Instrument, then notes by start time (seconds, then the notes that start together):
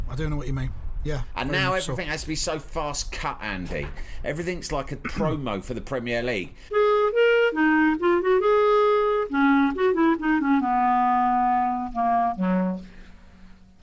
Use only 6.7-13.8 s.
clarinet
6.70 G#4
7.12 A#4
7.52 D#4
7.99 F4
8.21 F#4
8.40 G#4
9.29 C#4
9.74 F#4
9.93 E4
10.19 D#4
10.40 C#4
10.60 B3
11.92 A#3
12.35 F#3